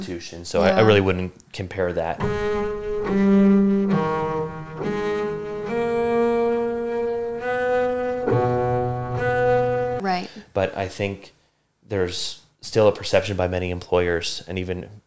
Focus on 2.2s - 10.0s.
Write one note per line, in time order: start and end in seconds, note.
2.20 3.06 G#3
3.07 3.92 G3
3.92 4.79 D#3
4.83 5.68 G#3
5.68 7.41 A#3
7.41 8.28 B3
8.30 9.17 B2
9.17 10.00 B3